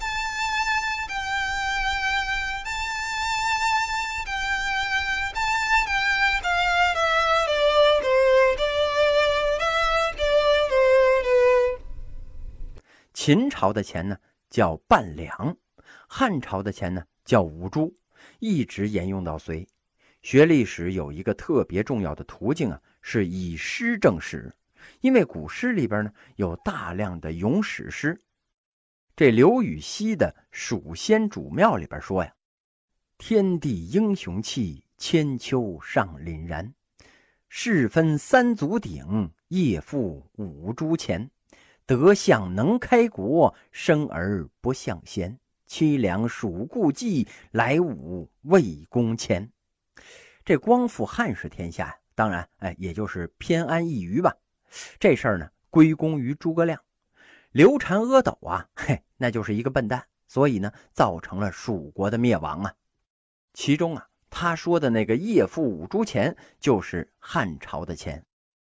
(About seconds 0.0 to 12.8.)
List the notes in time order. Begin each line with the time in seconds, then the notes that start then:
0.00 A5
1.08 G5
2.64 A5
4.25 G5
5.34 A5
5.86 G5
6.43 F5
6.94 E5
7.47 D5
8.02 C5
8.57 D5
9.59 E5
10.18 D5
10.69 C5
11.23 B4